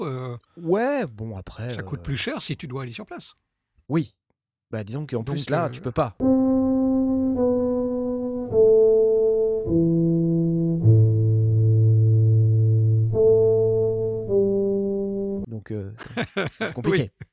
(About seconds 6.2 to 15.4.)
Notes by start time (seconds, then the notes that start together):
6.20 C4
7.35 B3
8.51 A3
9.66 E3
10.83 A2
13.12 A3
14.27 G3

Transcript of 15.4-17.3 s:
Donc, euh, c'est- compliqué.